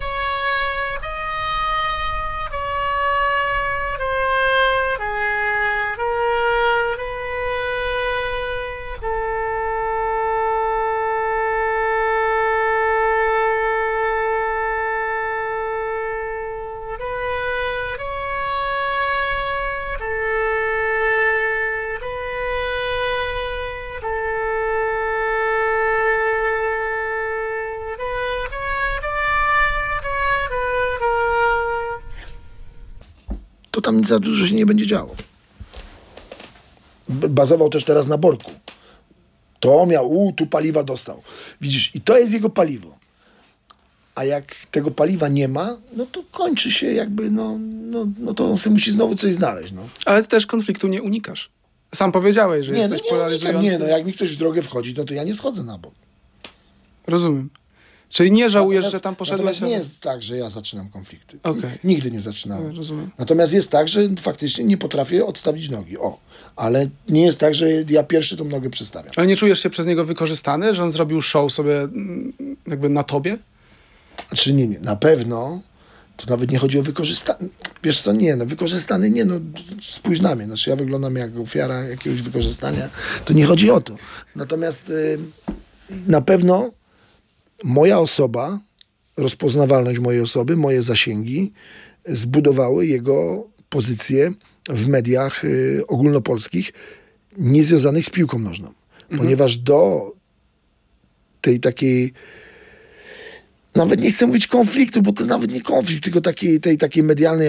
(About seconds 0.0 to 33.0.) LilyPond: \new Staff \with { instrumentName = "oboe" } { \time 4/4 \tempo 4 = 60 cis''4 dis''4. cis''4. | c''4 gis'4 ais'4 b'4~ | b'4 a'2.~ | a'1~ |
a'4 b'4 cis''2 | a'2 b'2 | a'1 | b'8 cis''8 d''4 cis''8 b'8 ais'4 | }